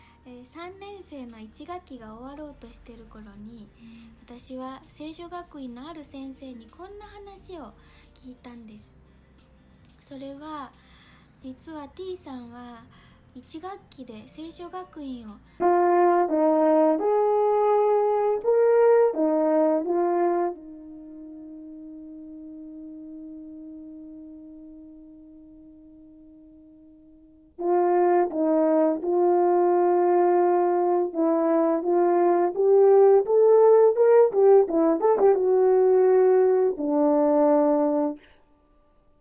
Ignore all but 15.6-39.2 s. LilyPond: \new Staff \with { instrumentName = "horn" } { \time 4/4 \tempo 4 = 85 f'4 dis'4 gis'2 | ais'4 dis'4 f'4 dis'4~ | dis'1~ | dis'1~ |
dis'4 f'4 dis'4 f'4~ | f'2 e'4 f'4 | g'4 a'4 ais'8 g'8 e'8 a'16 g'16 | fis'2 d'2 | }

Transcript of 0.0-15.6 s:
えー3年生の1学期が終わろうとしてる頃に 私は聖書学院のある先生にこんな話を聞いたんです。それは 実は T さんは 1学期で聖書学院を